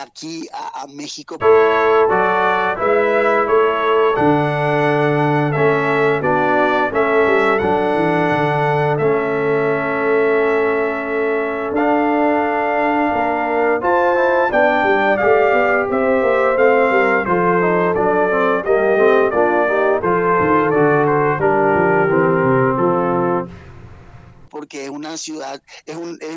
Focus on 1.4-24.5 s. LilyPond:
<<
  \new Staff \with { instrumentName = "trumpet" } { \time 4/4 \tempo 4 = 87 cis''4 d''4 e''4 cis''4 | fis''2 e''4 d''4 | e''4 fis''2 e''4~ | e''2. f''4~ |
f''2 a''4 g''4 | f''4 e''4 f''4 c''4 | d''4 dis''4 d''4 c''4 | d''8 c''8 ais'2 a'4 | }
  \new Staff \with { instrumentName = "horn" } { \time 4/4 a'2 b'4 a'4~ | a'2. fis'4 | a'1~ | a'1~ |
a'4 ais'4 c''4 d''4~ | d''4 c''4. ais'8 a'4~ | a'4 g'4 f'8 g'8 a'4~ | a'4 g'2 f'4 | }
  \new Staff \with { instrumentName = "trombone" } { \time 4/4 e'4 fis'4 e'2 | d'2 cis'4 d'4 | cis'4 d'2 cis'4~ | cis'2. d'4~ |
d'2 f'8 e'8 d'4 | g'2 c'4 f'8 dis'8 | d'8 c'8 ais8 c'8 d'8 dis'8 f'4 | fis'4 d'4 c'2 | }
  \new Staff \with { instrumentName = "tuba" } { \time 4/4 a4 fis4 gis4 a4 | d2 a4 b4 | a8 g8 fis8 e8 d4 a4~ | a2. d'4~ |
d'4 ais4 f'4 b8 g8 | a8 b8 c'8 ais8 a8 g8 f4 | fis4 g8 a8 ais4 f8 dis8 | d4 g8 f8 e8 c8 f4 | }
>>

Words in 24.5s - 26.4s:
porque es una ciudad, es un, es